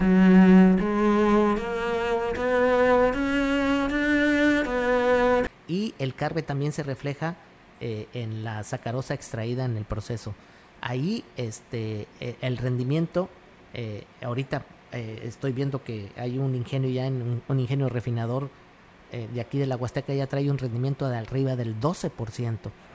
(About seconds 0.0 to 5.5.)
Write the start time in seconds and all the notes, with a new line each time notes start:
0.00 F#3
0.79 G#3
1.57 A#3
2.36 B3
3.13 C#4
3.90 D4
4.65 B3